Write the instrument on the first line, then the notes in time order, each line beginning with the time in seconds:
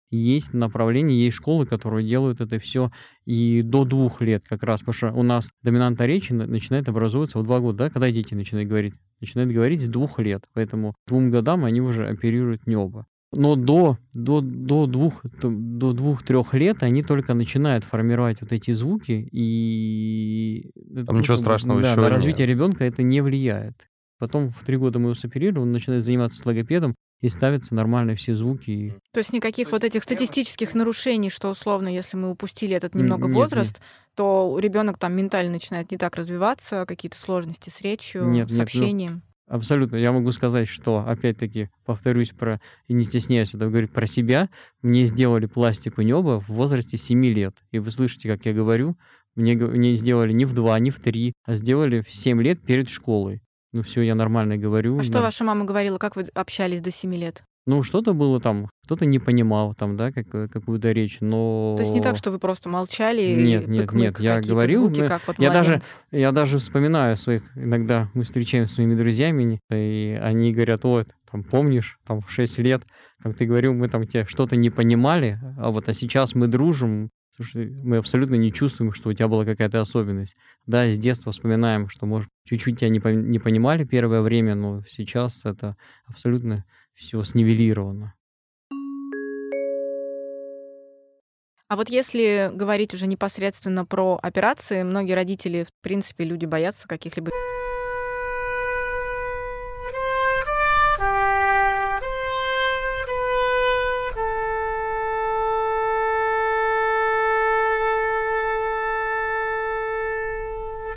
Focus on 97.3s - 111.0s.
oboe
97.30 B4
99.92 C5
100.45 D5
100.98 G4
102.01 C5
103.07 B4
104.15 A4